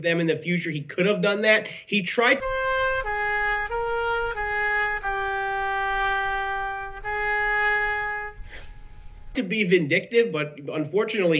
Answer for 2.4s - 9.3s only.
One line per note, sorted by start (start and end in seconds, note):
2.40 3.04 C5
3.04 3.69 G#4
3.69 4.35 A#4
4.35 5.00 G#4
5.02 7.00 G4
7.03 8.35 G#4